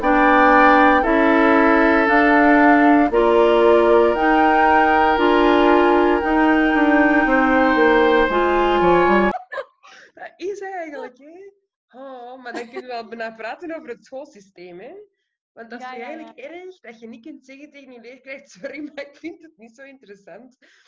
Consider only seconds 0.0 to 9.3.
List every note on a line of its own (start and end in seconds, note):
0.00 1.03 B3
0.00 1.03 D4
0.00 1.02 D5
0.00 1.04 G5
1.02 2.07 C#4
1.02 2.06 E4
1.02 3.08 A4
1.02 2.07 E5
2.06 3.09 D4
2.06 3.10 D4
2.06 3.11 F5
3.10 4.14 A#3
3.10 4.15 F4
3.10 7.27 A#4
3.10 4.14 D5
4.14 5.17 D#4
4.14 5.18 G5
5.17 6.20 D4
5.17 6.21 F4
5.17 6.20 G#5
6.20 8.28 D#4
6.20 6.74 D#4
6.20 8.27 G5
6.74 7.25 D4
7.25 7.75 C4
7.25 8.80 C5
7.75 8.27 A#3
8.29 8.80 G#3
8.29 9.31 F4
8.29 9.31 G#5
8.80 9.06 F3
8.80 9.31 C#5
9.07 9.31 G3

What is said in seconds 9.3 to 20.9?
Dat is eigenlijk, hè? Oh, maar dan kunnen we wel bijna praten over het schoolsysteem, hè? Want dat is Ja, toch ja, eigenlijk erg dat je niet kunt zeggen tegen je leerkracht: Sorry, maar ik vind het niet zo interessant.